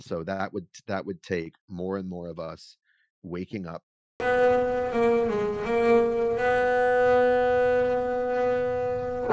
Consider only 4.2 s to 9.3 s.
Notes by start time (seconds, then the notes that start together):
4.20 B3
4.92 A#3
5.28 G#3
5.65 A#3
6.37 B3